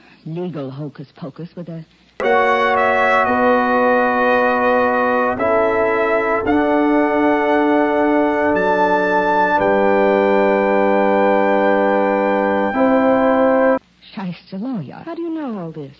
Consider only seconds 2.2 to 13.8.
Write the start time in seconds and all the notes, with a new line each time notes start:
2.20 A#3 F#4 C#5 F#5
2.76 E5
3.25 B3 B4 D#5
5.36 C#4 E4 A4 E5
6.44 D4 F#5
8.53 F#3 A5
9.56 G3 B4 G5
12.73 C4 E4 C5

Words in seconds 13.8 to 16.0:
shyster lawyer. How do you know all this?